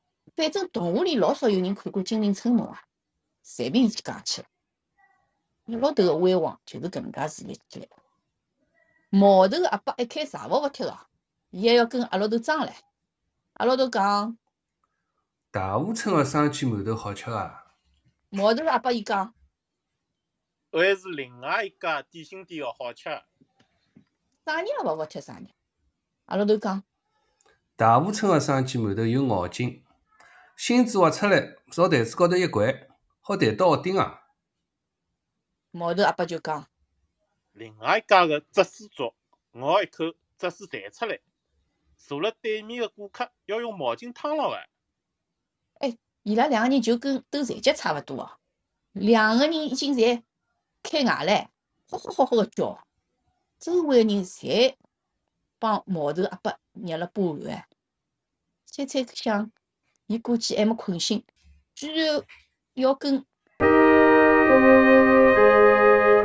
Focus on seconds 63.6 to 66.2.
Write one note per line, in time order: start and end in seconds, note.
63.60 64.47 D#4
63.60 65.35 G4
63.60 64.48 A#4
63.60 66.25 D#5
64.47 65.35 C4
64.47 66.25 C5
65.35 66.23 G#3
65.35 66.23 G#4